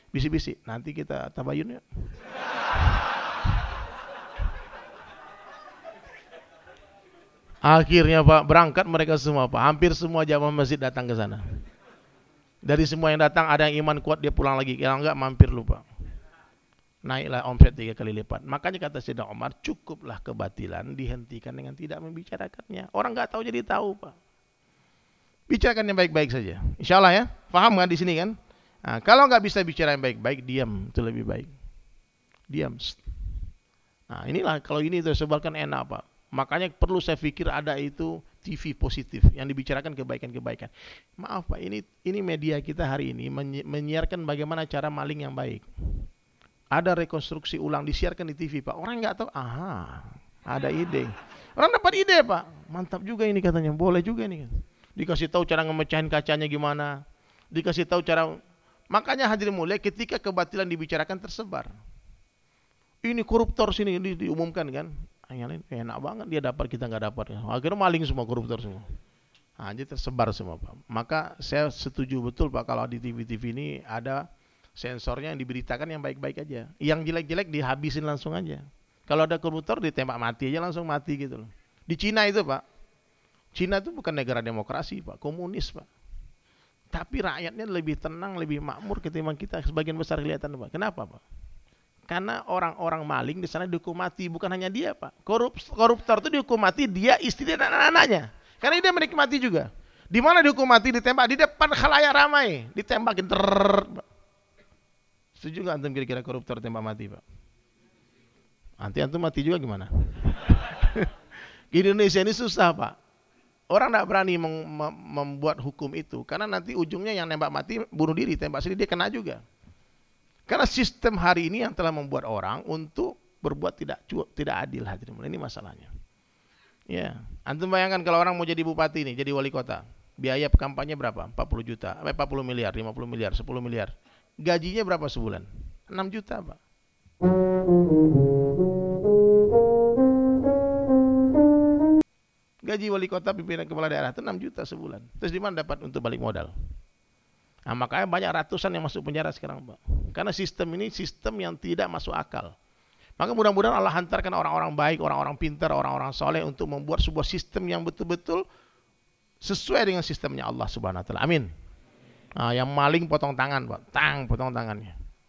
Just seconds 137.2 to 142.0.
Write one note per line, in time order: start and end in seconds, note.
137.21 137.66 F#3
137.66 137.86 F3
137.86 138.09 D#3
138.13 138.57 C#3
138.57 139.03 F#3
139.03 139.48 G#3
139.51 139.96 A#3
139.96 140.41 C4
140.43 140.87 C#4
140.87 141.33 C4
141.33 141.79 D4
141.79 142.01 D#4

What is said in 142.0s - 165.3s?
Gaji wali kota pimpinan kepala daerah itu 6 juta sebulan. Terus di mana dapat untuk balik modal? Nah, makanya banyak ratusan yang masuk penjara sekarang, Pak. Karena sistem ini sistem yang tidak masuk akal. Maka mudah-mudahan Allah hantarkan orang-orang baik, orang-orang pintar, orang-orang soleh untuk membuat sebuah sistem yang betul-betul sesuai dengan sistemnya Allah Subhanahu Wa Taala. Amin. Nah, yang maling potong tangan, pak, tang potong tangannya.